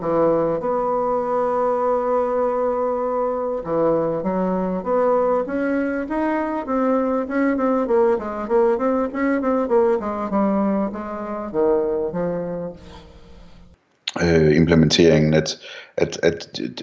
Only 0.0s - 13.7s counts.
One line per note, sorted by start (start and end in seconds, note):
0.00 0.60 E3
0.60 3.63 B3
3.64 4.23 E3
4.23 4.83 F#3
4.83 5.44 B3
5.46 6.07 C#4
6.09 6.66 D#4
6.66 7.26 C4
7.28 7.56 C#4
7.56 7.87 C4
7.87 8.17 A#3
8.18 8.48 G#3
8.48 8.77 A#3
8.77 9.08 C4
9.12 9.41 C#4
9.41 9.68 C4
9.68 9.98 A#3
9.99 10.30 G#3
10.30 10.90 G3
10.92 11.52 G#3
11.52 12.12 D#3
12.12 12.72 F3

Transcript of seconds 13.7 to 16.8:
øh, implementeringen, at, at, at